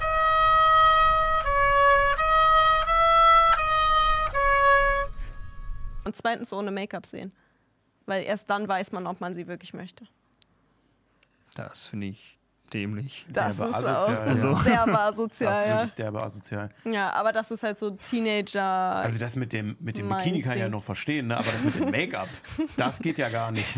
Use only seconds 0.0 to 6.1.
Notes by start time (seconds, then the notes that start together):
0.00 D#5
1.44 C#5
2.17 D#5
2.85 E5
3.56 D#5
4.33 C#5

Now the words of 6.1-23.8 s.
und zweitens ohne Make-up sehen. Weil erst dann weiß man, ob man sie wirklich möchte. das finde ich dämlich. Das Derbe ist asozial, auch ja. sehr Das ist asozial, wirklich derbe asozial. Ja, aber das ist halt so Teenager. Also das mit dem, mit dem Bikini kann ich ja noch verstehen, ne? aber das mit dem Make-up, das geht ja gar nicht.